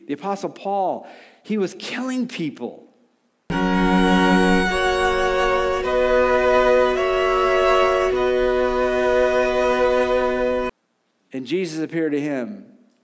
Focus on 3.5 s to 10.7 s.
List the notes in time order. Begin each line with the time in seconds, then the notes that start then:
3.50 F#3 C#4 A#4 F#5
4.66 A#3 F#4 C#5
5.83 B3 B4 D#5
6.95 A#3 C#5 E5
8.11 B3 B4 D#5